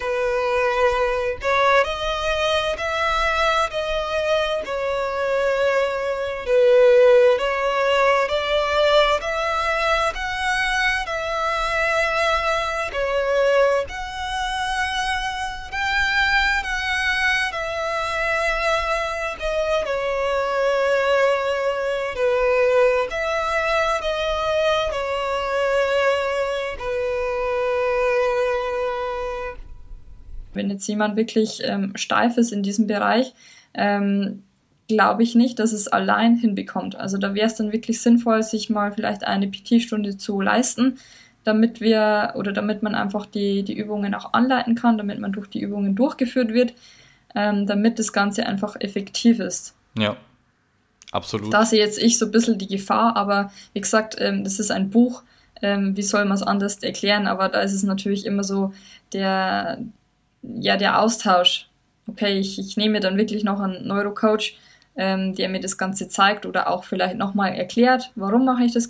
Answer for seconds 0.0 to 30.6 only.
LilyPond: \new Staff \with { instrumentName = "violin" } { \time 4/4 \tempo 4 = 65 b'4. cis''8 dis''4 e''4 | dis''4 cis''2 b'4 | cis''4 d''4 e''4 fis''4 | e''2 cis''4 fis''4~ |
fis''4 g''4 fis''4 e''4~ | e''4 dis''8 cis''2~ cis''8 | b'4 e''4 dis''4 cis''4~ | cis''4 b'2. | }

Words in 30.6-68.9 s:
Wenn jetzt jemand wirklich ähm, steif ist in diesem Bereich, ähm, glaube ich nicht, dass es allein hinbekommt. Also da wäre es dann wirklich sinnvoll, sich mal vielleicht eine PT-Stunde zu leisten damit wir oder damit man einfach die, die Übungen auch anleiten kann, damit man durch die Übungen durchgeführt wird, ähm, damit das Ganze einfach effektiv ist. Ja, absolut. Da sehe jetzt ich so ein bisschen die Gefahr, aber wie gesagt, ähm, das ist ein Buch, ähm, wie soll man es anders erklären, aber da ist es natürlich immer so der, ja, der Austausch. Okay, ich, ich nehme dann wirklich noch einen Neurocoach, ähm, der mir das Ganze zeigt oder auch vielleicht nochmal erklärt, warum mache ich das